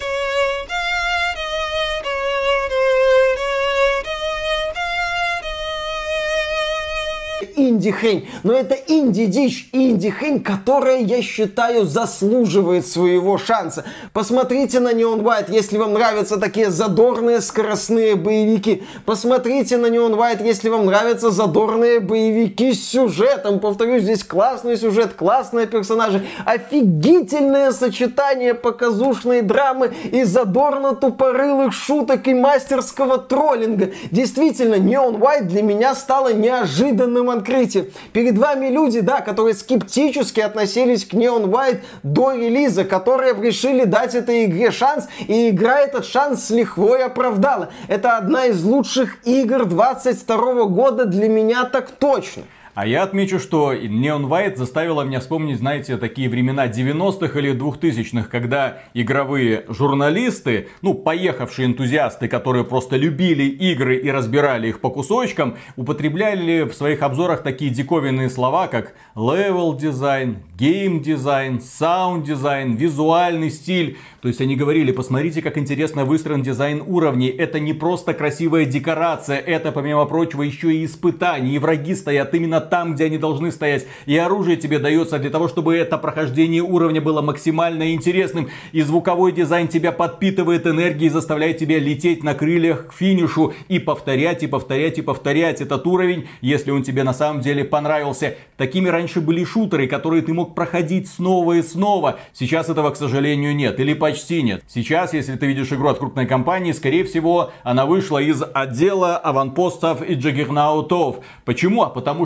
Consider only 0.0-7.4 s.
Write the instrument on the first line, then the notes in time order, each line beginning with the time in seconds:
violin
0.00 C#5
0.68 F5
1.35 D#5
2.03 C#5
2.69 C5
3.36 C#5
4.04 D#5
4.75 F5
5.42 D#5